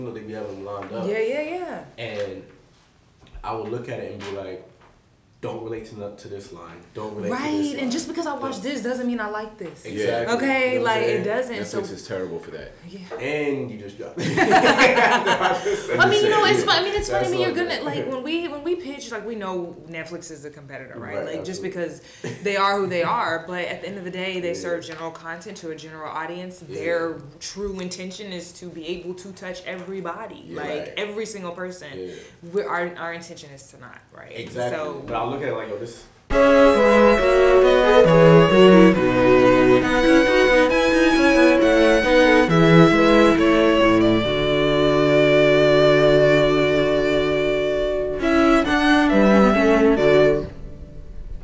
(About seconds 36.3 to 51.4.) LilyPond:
<<
  \new Staff \with { instrumentName = "violin" } { \time 4/4 \tempo 4 = 136 e''2. dis''4 | cis''2 b'2 | fis''2 gis''2 | fis''2 e''2 |
cis''4. d''2~ d''8~ | d''1~ | d''2. e''4 | fis''4 e''2 d''4 | }
  \new Staff \with { instrumentName = "horn" } { \time 4/4 cis''4 b'4 cis''4. b'8~ | b'4 ais'4 fis'2 | b'2. cis''4~ | cis''4 b'8 a'8 gis'4 b'4 |
a'1~ | a'1~ | a'1~ | a'4 b'4 a'2 | }
  \new Staff \with { instrumentName = "viola" } { \time 4/4 gis'2 fis'4. gis'16 a'16 | gis'4 fis'8 e'8 dis'2~ | dis'8 e'8 fis'8 dis'8 e'2~ | e'4 dis'4 e'2~ |
e'2 fis'2~ | fis'1~ | fis'2. e'4 | d'4. cis'16 b16 cis'4 fis'4 | }
  \new Staff \with { instrumentName = "cello" } { \time 4/4 cis'4 gis4 ais4 b4 | e4 fis4 b,2 | b8 cis'8 dis'8 b8 e'8 dis'8 cis'8 b8 | a4 b4 e4 gis4 |
a4 a,4 d2~ | d1~ | d2. cis'4 | d'4 g4 a4 d4 | }
>>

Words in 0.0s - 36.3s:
know they be having them lined up, Yeah, yeah, yeah. and I would look at it and be like, don't relate to no- to this line, don't relate to this Right. And just because I watch this doesn't mean I like this. Exactly. Okay, You know like it doesn't. Netflix so is terrible for that. yeah. And you just dropped. I mean, you know, it's fun. I mean, it's funny. I mean, you're all gonna like when we when we pitch, like we know Netflix is a competitor, right? Right, like just because they are who they are, but at the end of the day, they Yeah. serve general content to a general audience. Their true intention is to be able to touch everybody, Yeah. like Right. every single person. Yeah. We're, our our intention is to not, right? Exactly. So but I look at it like, yo, this